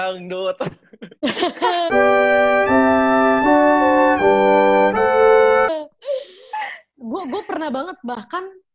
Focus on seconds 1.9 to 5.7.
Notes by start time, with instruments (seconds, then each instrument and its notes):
1.90 tuba B3, trombone G4, horn D5, trumpet G5
2.66 tuba C4, horn E5, trumpet A5
3.41 tuba D4, trombone F#4, horn D5
3.80 horn C5
4.17 tuba G3, trombone D4, horn B4, trumpet G5
4.92 tuba A3, trombone A4, horn C5, trumpet F#5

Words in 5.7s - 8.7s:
gue gue pernah banget bahkan